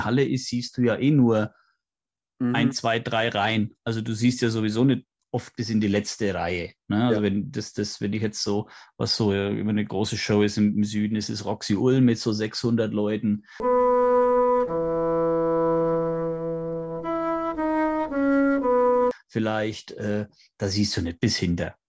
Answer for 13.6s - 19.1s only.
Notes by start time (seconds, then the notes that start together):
13.60 B3
14.66 E3
17.02 E4
17.56 D#4
18.09 C#4
18.60 B3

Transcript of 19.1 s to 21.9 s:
vielleicht, äh, da siehst du nicht bis hinter.